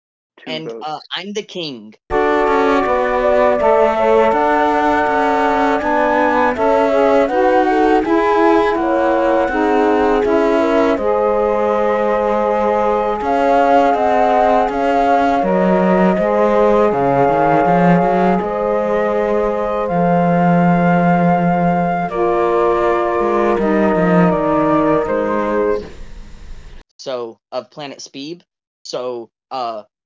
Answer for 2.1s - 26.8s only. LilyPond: <<
  \new Staff \with { instrumentName = "flute" } { \time 4/4 \tempo 4 = 81 d''2 e''4 fis''4~ | fis''4 gis''4 e''4 fis''4 | gis''4 fis''2 e''4 | dis''2. f''4 |
fis''4 f''4 dis''2 | f''2 dis''2 | f''2. d''4~ | d''4 dis''4 d''4 c''4 | }
  \new Staff \with { instrumentName = "horn" } { \time 4/4 a'4 b'8 d''4 cis''8 d''4~ | d''2 cis''4 b'8 a'8 | gis'4 cis''4 gis'4. ais'8 | c''2. cis''4 |
dis''4 cis''2 c''4 | cis''2 c''2~ | c''2. ais'4~ | ais'2.~ ais'8 gis'8 | }
  \new Staff \with { instrumentName = "saxophone" } { \time 4/4 fis'2 a'2~ | a'4 d'4 a'8 gis'8 fis'4 | e'2 dis'4 e'4 | gis'1~ |
gis'2 ais'4 gis'4~ | gis'1 | a'2. f'4~ | f'4 dis'2. | }
  \new Staff \with { instrumentName = "cello" } { \time 4/4 d'8 cis'8 b4 a4 d'4 | cis'4 b4 cis'4 dis'4 | e'4 ais4 c'4 cis'4 | gis2. cis'4 |
c'4 cis'4 fis4 gis4 | cis8 dis8 f8 fis8 gis2 | f2. ais4~ | ais8 gis8 g8 f8 dis4 gis4 | }
>>